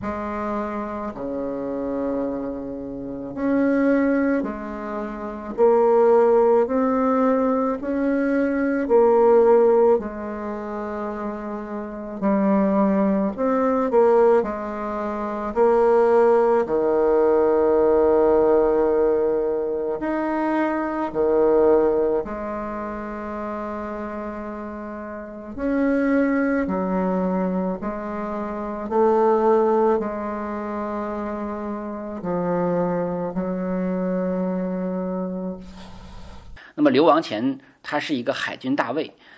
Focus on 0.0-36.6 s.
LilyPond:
\new Staff \with { instrumentName = "bassoon" } { \time 4/4 \tempo 4 = 54 gis4 cis2 cis'4 | gis4 ais4 c'4 cis'4 | ais4 gis2 g4 | c'8 ais8 gis4 ais4 dis4~ |
dis2 dis'4 dis4 | gis2. cis'4 | fis4 gis4 a4 gis4~ | gis4 f4 fis2 | }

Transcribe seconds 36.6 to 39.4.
那么流亡前，他是一个海军大尉。